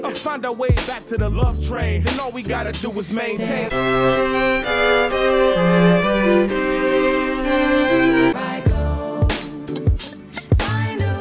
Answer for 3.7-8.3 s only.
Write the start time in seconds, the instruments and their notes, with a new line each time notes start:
3.70 cello C3, viola G4, violin C5 E5
4.15 cello C4
4.32 violin G5
4.63 cello B3, viola G#4, violin D5 F5
5.09 cello C4, viola G4, violin C5 D#5
5.30 violin D5
5.55 cello F3, viola G#4
6.01 cello G3, viola G4, violin B4
6.23 viola F4
6.48 cello C4, viola D#4, violin G4 C5
7.43 viola D4, violin C5 G5
7.88 cello C3, viola E4
8.09 violin A#4